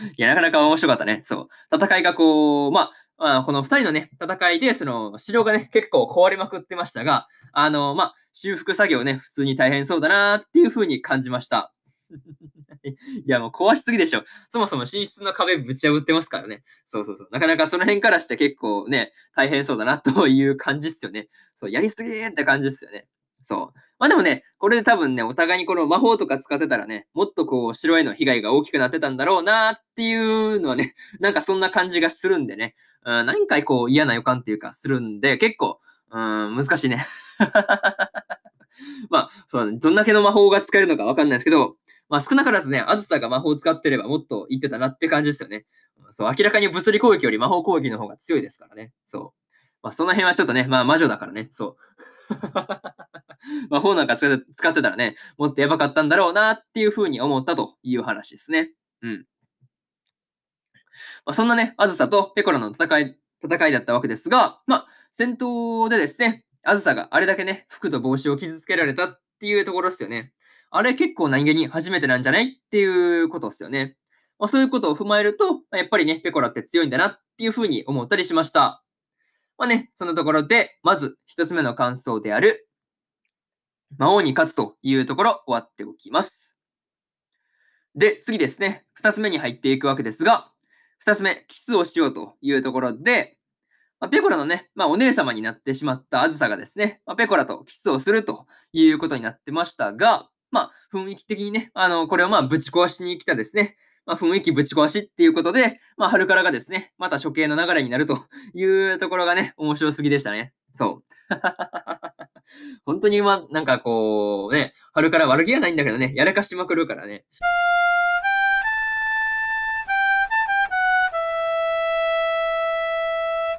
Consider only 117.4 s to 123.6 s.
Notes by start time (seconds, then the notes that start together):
117.41 F5
118.21 G5
118.62 A5
119.87 G5
120.29 A5
120.46 G5
120.70 F#5
121.11 E5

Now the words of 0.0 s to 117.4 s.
いや、なかなか面白かったね。そう。戦いがこう、まあ、まあ、この二人のね、戦いで、その、城がね、結構壊れまくってましたが、あの、まあ、修復作業ね、普通に大変そうだなっていうふうに感じました。いや、もう壊しすぎでしょ。そもそも寝室の壁ぶち破ってますからね。そうそうそう。なかなかその辺からして結構ね、大変そうだなという感じっすよね。そう、やりすぎーって感じっすよね。そう。まあでもね、これで多分ね、お互いにこの魔法とか使ってたらね、もっとこう、城への被害が大きくなってたんだろうなっていうのはね、 なんかそんな感じがするんでね、うん、何回こう嫌な予感っていうかするんで、結構、うん、難しいね。まあ、そう、どんだけの魔法が使えるのかわかんないですけど、まあ少なからずね、あずさが魔法を使ってればもっと言ってたなって感じですよね。そう、明らかに物理攻撃より魔法攻撃の方が強いですからね。そう。まあその辺はちょっとね、まあ魔女だからね、そう。魔法なんか使って使ってたらね、もっとやばかったんだろうなっていうふうに思ったという話ですね。うん。まあ、そんなね、あずさとペコラの戦い、戦いだったわけですが、まあ、戦闘でですね、あずさがあれだけね、服と帽子を傷つけられたっていうところですよね。あれ結構何気に初めてなんじゃないっていうことですよね。まあ、そういうことを踏まえると、やっぱりね、ペコラって強いんだなっていうふうに思ったりしました。まあね、そのところで、まず一つ目の感想である、魔王に勝つというところ終わっておきます。で、次ですね、二つ目に入っていくわけですが、二つ目、キスをしようというところで、まあ、ペコラのね、まあ、お姉様になってしまったあずさがですね、まあ、ペコラとキスをするということになってましたが、まあ、雰囲気的にね、あの、これをまあ、ぶち壊しに来たですね、まあ、雰囲気ぶち壊しっていうことで、まあ、春からがですね、また処刑の流れになるというところがね、面白すぎでしたね。そう。本当にま、なんかこう、ね、春から悪気はないんだけどね、やらかしまくるからね。